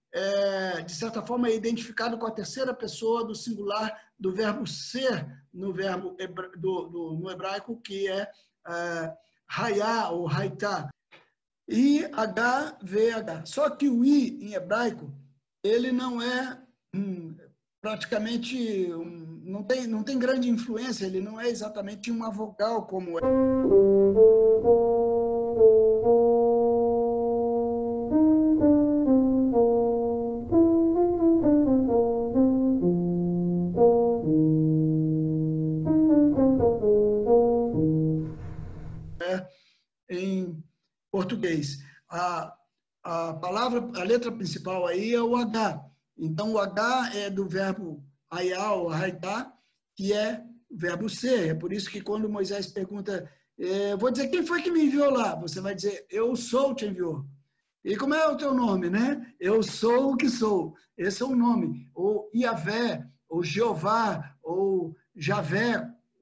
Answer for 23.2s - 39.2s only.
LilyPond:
\new Staff \with { instrumentName = "tuba" } { \time 4/4 \tempo 4 = 128 c'4 g4 a4 ais4~ | ais4 a4 ais2~ | ais2~ ais8 dis'4 d'8~ | d'8 c'4 ais2 e'8~ |
e'8 f'8 e'8 d'8 c'8 ais4 c'8~ | c'8 f2 ais4 dis8~ | dis2. dis'8 d'8 | c'8 ais8 gis4 ais4 dis4 | }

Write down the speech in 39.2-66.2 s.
é em português. A, a palavra, a letra principal aí é o H. Então, o H é do verbo ayá ou haitá, que é verbo ser. É por isso que quando Moisés pergunta, é, vou dizer, quem foi que me enviou lá? Você vai dizer, eu sou te enviou. E como é o teu nome, né? Eu sou o que sou. Esse é o nome. Ou Iavé, ou Jeová, ou Javé,